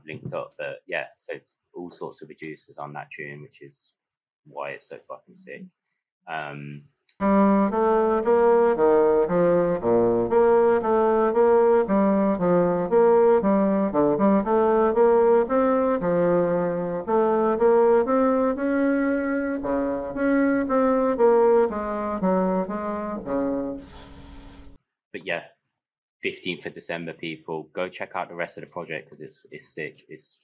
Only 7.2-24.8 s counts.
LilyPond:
\new Staff \with { instrumentName = "bassoon" } { \time 4/4 \tempo 4 = 116 g4 a4 ais4 dis4 | f4 ais,4 ais4 a4 | ais4 g4 f4 ais4 | g4 d8 g8 a4 ais4 |
c'4 f2 a4 | ais4 c'4 cis'2 | cis4 cis'4 c'4 ais4 | gis4 fis4 gis4 cis4 | }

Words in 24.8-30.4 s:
but yeah, 15th of December, people go check out the rest of the project because it's it's sick. It's